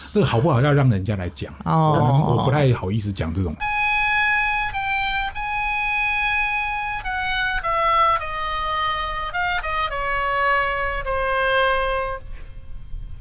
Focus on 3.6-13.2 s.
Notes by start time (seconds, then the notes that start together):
3.60 G#5
4.73 G5
5.34 G#5
7.04 F#5
7.62 E5
8.19 D#5
9.33 F5
9.62 D#5
9.90 C#5
11.04 C5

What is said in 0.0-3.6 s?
这个好不好要让人家来讲。哦，我不太好意思讲这种。